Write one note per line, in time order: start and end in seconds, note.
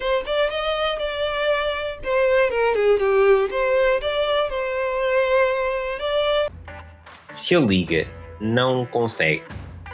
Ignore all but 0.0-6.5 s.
0.00 0.24 C5
0.26 0.50 D5
0.50 0.98 D#5
0.98 1.98 D5
2.04 2.50 C5
2.50 2.75 A#4
2.75 2.99 G#4
2.99 3.49 G4
3.50 4.00 C5
4.01 4.49 D5
4.49 5.99 C5
5.99 6.48 D5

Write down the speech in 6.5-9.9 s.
Se a Liga não consegue,